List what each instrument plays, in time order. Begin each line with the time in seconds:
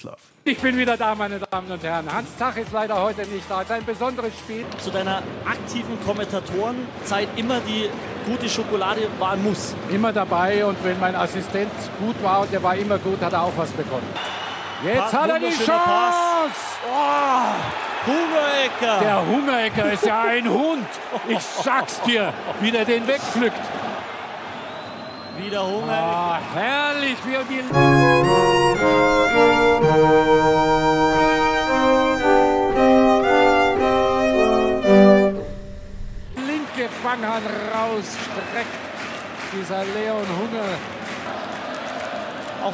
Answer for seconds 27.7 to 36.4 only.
27.70 double bass C#3, saxophone F4 C#5, violin G#5
27.99 saxophone B4
28.23 double bass F#3, saxophone A#4, violin A#5
28.74 double bass G#3, saxophone D#4 C5, violin F5
29.29 double bass A#3, saxophone D4 A#4
29.82 double bass D#3, saxophone D#4, violin G5
31.16 double bass D#4
31.66 double bass C4, saxophone C5
32.18 double bass B3, saxophone D4 G4
32.71 saxophone C4, double bass C4, violin D#5
33.22 double bass B3, saxophone D4, violin F5
33.75 saxophone C4, double bass C4, violin D#5
34.28 saxophone A3 F#4
34.81 double bass G3, saxophone B3 G4, violin D5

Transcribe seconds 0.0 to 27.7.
Love. Ich bin wieder da, meine Damen und Herren. Hans Zach ist leider heute nicht da. Es ist ein besonderes Spiel. zu deiner aktiven Kommentatorenzeit immer die gute Schokolade war ein Muss. Immer dabei und wenn mein Assistent gut war und der war immer gut, hat er auch was bekommen. Jetzt Pa- hat er die Chance! Oh, Hungerecker! Der Hungerecker ist ja ein Hund. Ich sag's dir, wie der den wegpflückt. Wieder Hunger. Ah, herrlich, wie er die